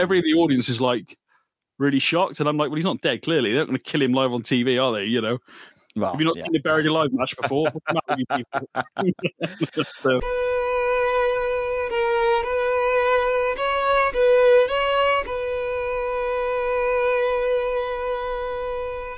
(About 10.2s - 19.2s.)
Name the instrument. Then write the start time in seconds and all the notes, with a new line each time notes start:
violin
10.21 B4
11.89 A#4
12.43 B4
13.56 C#5
14.13 B4
14.68 C#5
15.25 B4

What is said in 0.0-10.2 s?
everybody in the audience is like really shocked, and I'm like, well, he's not dead. Clearly, they're not going to kill him live on TV, are they? You know, Well, have you not yeah. seen the buried alive match before? What's the matter with you people?